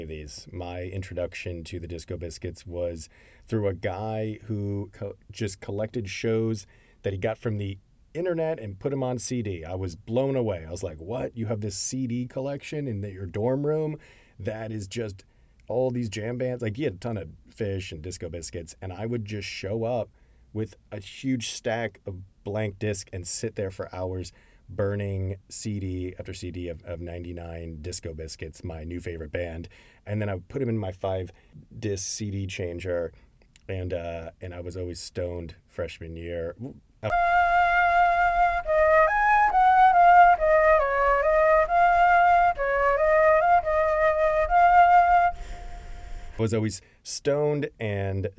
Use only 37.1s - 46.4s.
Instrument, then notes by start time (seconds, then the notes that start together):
flute
37.10 F5
38.65 D#5
39.07 G#5
39.51 F#5
39.92 F5
40.38 D#5
40.79 C#5
41.22 D#5
41.67 F5
42.56 C#5
42.97 D#5
43.40 F5
43.63 D#5
44.48 F5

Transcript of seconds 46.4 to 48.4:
was always stoned and